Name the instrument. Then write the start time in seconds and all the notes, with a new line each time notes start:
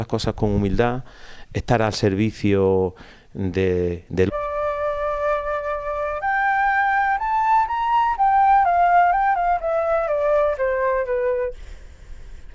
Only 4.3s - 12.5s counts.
flute
4.30 D5
6.20 G5
7.18 A5
7.67 A#5
8.18 G5
8.64 F5
9.12 G5
9.35 F5
9.60 E5
10.07 D5
10.57 C5
11.05 B4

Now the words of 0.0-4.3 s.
las cosas con humildad, estar al servicio del